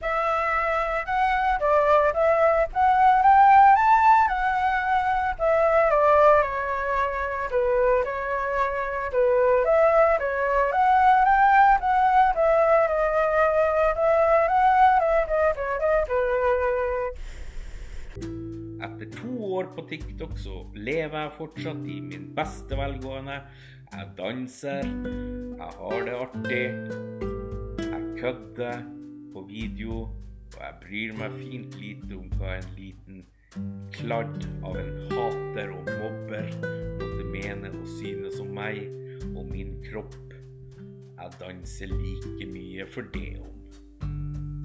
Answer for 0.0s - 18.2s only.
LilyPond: \new Staff \with { instrumentName = "flute" } { \time 4/4 \tempo 4 = 112 e''2 fis''4 d''4 | e''4 fis''4 g''4 a''4 | fis''2 e''4 d''4 | cis''2 b'4 cis''4~ |
cis''4 b'4 e''4 cis''4 | fis''4 g''4 fis''4 e''4 | dis''2 e''4 fis''4 | e''8 dis''8 cis''8 dis''8 b'2 | }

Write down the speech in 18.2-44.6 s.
Etter to år på TikTok så lever jeg fortsatt i min beste velgående. Jeg danser, jeg har det artig, jeg kødder på video, og jeg bryr meg fint lite om hva en liten kladd av en hater og mobber måtte mene og synes om meg og min kropp. Jeg danser like mye for det om.